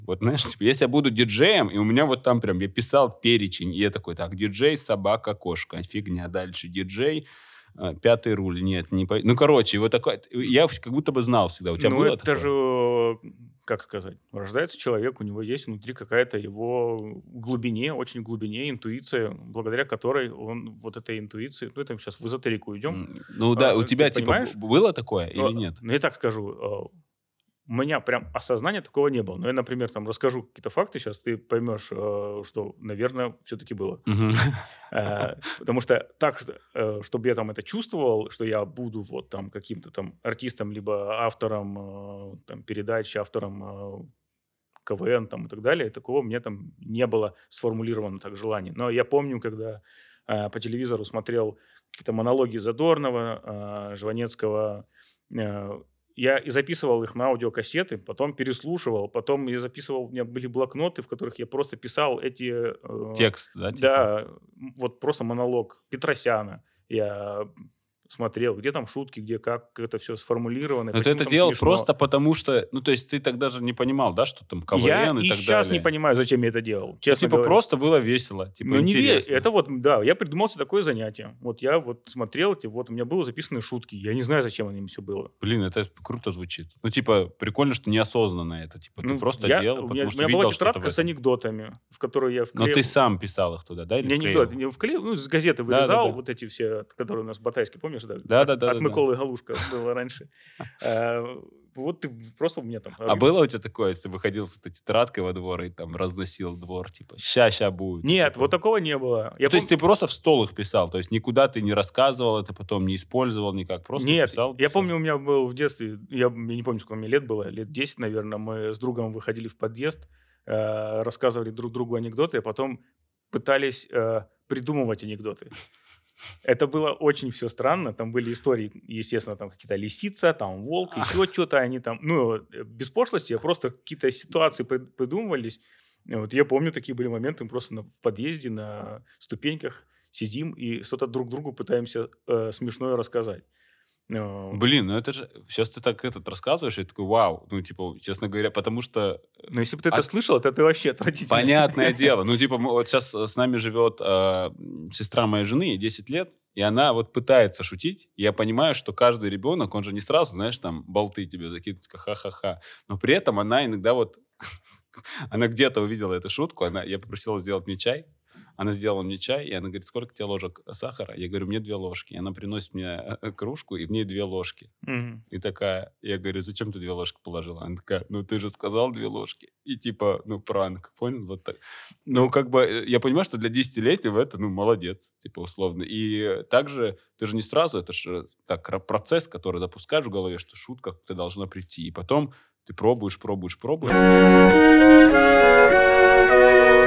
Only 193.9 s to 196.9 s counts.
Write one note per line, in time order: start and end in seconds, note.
193.90 194.49 F#3
193.90 194.51 C#4
193.90 194.78 A#4
193.90 195.10 F#5
194.51 195.09 D#4
194.51 195.11 D#4
194.78 195.07 C5
195.08 195.40 C#4
195.08 195.68 G#4
195.08 196.26 C#5
195.08 195.70 F5
195.40 195.69 B3
195.68 196.28 A#3
195.68 196.87 F#4
195.68 196.29 F#5
196.28 196.87 B3
196.28 196.57 B4
196.28 196.87 D#5
196.57 196.87 A#4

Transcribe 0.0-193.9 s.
Вот знаешь, типа, если я буду диджеем, и у меня вот там прям, я писал перечень, и я такой, так, диджей, собака, кошка, фигня, дальше диджей, пятый руль, нет, не по... Ну, короче, вот такой, я как будто бы знал всегда. У тебя ну, было это такое? же как сказать, рождается человек, у него есть внутри какая-то его глубине, очень глубине интуиция, благодаря которой он вот этой интуиции, ну это сейчас в эзотерику идем. Ну да, А, у тебя типа понимаешь? было такое Ну, или нет? Ну, я так скажу, э, у меня прям осознания такого не было. Но я, например, там расскажу какие-то факты, сейчас ты поймешь, э, что, наверное, все-таки было. Э, Потому что так, э, чтобы я там это чувствовал, что я буду вот там каким-то там артистом, либо автором там, передач, автором КВН там, и так далее, такого у меня там не было сформулировано так желание. Но я помню, когда по телевизору смотрел какие-то монологи Задорнова, Жванецкого, я и записывал их на аудиокассеты, потом переслушивал, потом я записывал, у меня были блокноты, в которых я просто писал эти... э, Текст, да? типа? да, вот просто монолог Петросяна. Я смотрел, где там шутки, где как это все сформулировано. Но ты это делал смешно. просто потому, что... Ну, то есть ты тогда же не понимал, да, что там КВН я и и так сейчас далее? не понимаю, зачем я это делал. Ну, Честно типа говоря. просто было весело, типа Ну, не ве- интересно. Это вот, да, я придумал себе такое занятие. Вот я вот смотрел эти, вот у меня было записаны шутки. Я не знаю, зачем они все было. Блин, это круто звучит. Ну, типа, прикольно, что неосознанно это. Типа, ты Ну, просто я- делал, у меня, потому у что меня видел была тетрадка с анекдотами, в которую я Но вклеил... ты сам писал их туда, да? Или Не вклеивал? анекдот, не вклеил, ну, с газеты Да, вырезал да, да. вот эти все, которые у нас в Батайске, помнишь? Да, Да, да, да. От да, да. Миколы Галушка было раньше. Э, Вот ты просто у меня там... А было у тебя такое, если ты выходил с этой тетрадкой во двор и там разносил двор, типа, ща-ща будет? Нет, Типа, вот такого не было. Я то есть ты просто в стол их писал, то есть никуда ты не рассказывал это, потом не использовал никак, просто Нет, писал? я писал. помню, у меня был в детстве, я, я не помню, сколько мне лет было, лет 10, наверное, мы с другом выходили в подъезд, э, рассказывали друг другу анекдоты, а потом пытались э, придумывать анекдоты. Это было очень все странно. Там были истории, естественно, там какие-то лисица, там волк, еще что-то. Они там, ну, без пошлости, а просто какие-то ситуации при- придумывались. Вот я помню, такие были моменты, мы просто на, в подъезде на ступеньках сидим и что-то друг другу пытаемся э, смешное рассказать. Э, Блин, ну это же... Сейчас ты так этот рассказываешь, и я такой, вау. Ну, типа, честно говоря, потому что Но если бы ты это А- слышал, то ты вообще отвратительно. Понятное дело. Ну, типа, вот сейчас с нами живет э, сестра моей жены, ей 10 лет, и она вот пытается шутить. Я понимаю, что каждый ребенок, он же не сразу, знаешь, там, болты тебе закидывает, как ха-ха-ха. Но при этом она иногда вот... Она где-то увидела эту шутку, она, я попросила сделать мне чай, она сделала мне чай, и она говорит, сколько тебе ложек сахара? Я говорю, мне две ложки. И она приносит мне э, э, кружку, и в ней две ложки. Мгм. И такая, я говорю, зачем ты две ложки положила? Она такая, ну ты же сказал две ложки. И типа, ну пранк, понял? Вот так. Ну как бы, э, я понимаю, что для десятилетия это, ну молодец, типа условно. И также ты же не сразу, это же так ра- процесс, который запускаешь в голове, что шутка как-то должна прийти. И потом ты пробуешь, пробуешь, пробуешь.